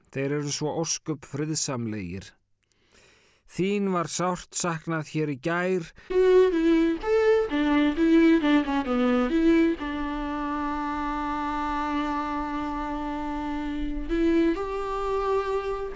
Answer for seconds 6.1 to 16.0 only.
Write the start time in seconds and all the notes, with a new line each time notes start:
6.10 F#4
6.51 E4
7.02 A4
7.49 D4
7.96 E4
8.41 D4
8.64 C#4
8.85 B3
9.30 E4
9.79 D4
14.09 E4
14.55 G4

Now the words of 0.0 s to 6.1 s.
Þeir eru svo óskup friðsamlegir. Þín var sárt saknað hér í gær